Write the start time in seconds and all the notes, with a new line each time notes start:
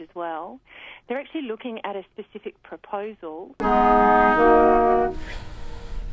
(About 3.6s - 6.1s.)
3.60 G#3 B3 D#4 G#4
4.34 D#3 A#3 F#4